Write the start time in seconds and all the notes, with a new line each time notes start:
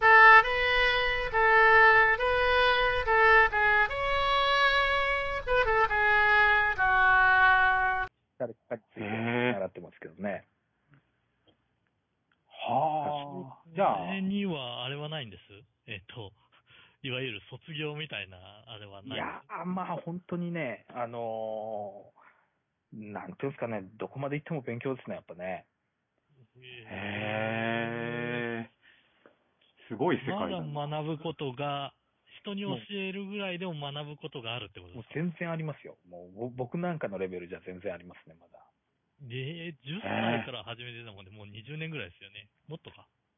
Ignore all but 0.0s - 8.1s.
0.01 A4
0.43 B4
1.32 A4
2.18 B4
3.06 A4
3.51 G#4
3.89 C#5
5.46 B4
5.65 A4
5.89 G#4
6.76 F#4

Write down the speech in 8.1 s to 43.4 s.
誰かについて習ってますけどね。はあ。じゃあそ、れには、あれはないんです？えっ、と、いわゆる卒業みたいな、あれはいない？やー、まあ本当にね、あのーなんていうんですかね、どこまで行っても勉強ですね、やっぱね。へえ。すごい世ま界だな。だ学ぶことが、人に教えるぐらいでも学ぶことがあるってこともうですか？全然ありますよ。もうぼ僕なんかのレベルじゃ全然ありますね、まだ。えー、10歳から始めてたもんで、もう20年ぐらいですよね。もっとか？